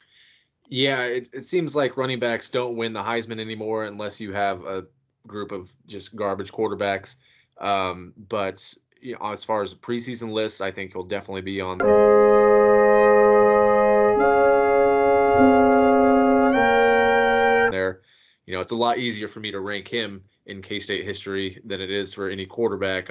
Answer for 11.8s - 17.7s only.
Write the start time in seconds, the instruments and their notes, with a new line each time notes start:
11.80 tuba G#3, trombone G#4, horn C5
11.86 trumpet D#5
14.16 tuba C#4, horn C#5, trumpet F5
15.37 tuba C4
16.52 tuba A#3, trombone A#4, trumpet G5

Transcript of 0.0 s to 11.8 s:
Yeah, it, it seems like running backs don't win the Heisman anymore unless you have a group of just garbage quarterbacks. Um, but you know, as far as preseason lists, I think he'll definitely be on